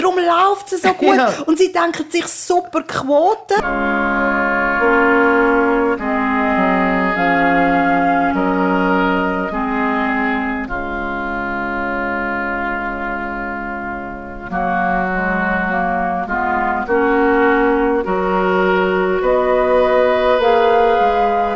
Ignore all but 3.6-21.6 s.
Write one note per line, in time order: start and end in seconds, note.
3.60 4.78 C#3
3.60 4.80 G#3
3.60 5.97 F4
3.60 5.97 C#5
4.78 5.96 A#3
4.78 5.98 C#4
5.98 6.56 G#3
5.98 7.14 C4
5.98 8.34 G#4
5.98 7.16 D#5
6.56 7.15 F#3
7.14 8.33 F3
7.14 9.49 C#4
7.14 8.34 F5
8.33 9.50 F#3
8.33 9.52 A#4
8.33 10.10 D#5
9.50 10.68 G#3
9.50 10.69 C4
9.50 10.67 G#4
10.10 19.22 C#5
10.67 14.49 C#3
10.67 14.48 G#3
10.67 14.50 F4
14.48 16.26 F#3
14.48 15.07 A#3
14.48 16.27 F#4
15.11 15.69 G#3
15.69 16.28 A#3
16.26 16.85 G#3
16.26 16.87 B3
16.26 16.85 F4
16.86 18.04 A#3
16.86 18.03 C#4
16.86 18.04 F#4
18.03 19.21 F#3
18.03 20.39 F#4
18.03 19.22 A#4
19.21 20.38 B3
19.21 21.56 B4
19.21 20.40 D#5
20.38 20.97 A#3
20.38 21.56 G#4
20.38 21.56 F5
20.99 21.56 G#3